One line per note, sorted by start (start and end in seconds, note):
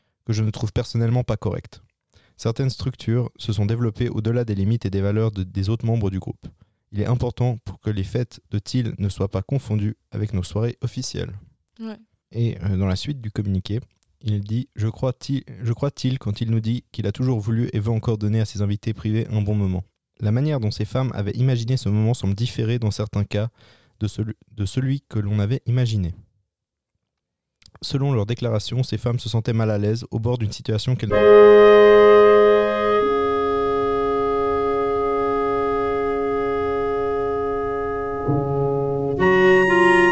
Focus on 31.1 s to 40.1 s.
31.10 33.01 G#3
31.10 39.17 G#4
31.10 32.99 C5
31.10 33.03 D#5
32.99 38.24 C#4
32.99 40.12 C#5
32.99 39.20 F5
38.27 39.18 C#3
39.17 40.12 F#3
39.17 39.65 F#4
39.17 40.12 A#5
39.67 40.12 F4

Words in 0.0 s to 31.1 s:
que je ne trouve personnellement pas correctes. Certaines structures se sont développées au-delà des limites et des valeurs de- des autres membres du groupe. Il est important pour que les fêtes de Thiel ne soient pas confondues avec nos soirées officielles. Et euh, dans la suite du communiqué, il dit Je crois Thiel, je crois Thiel quand il nous dit qu'il a toujours voulu et veut encore donner à ses invités privés un bon moment. La manière dont ces femmes avaient imaginé ce moment semble différer dans certains cas de celui, de celui que l'on avait imaginé. Selon leurs déclarations, ces femmes se sentaient mal à l'aise au bord d'une situation qu'elles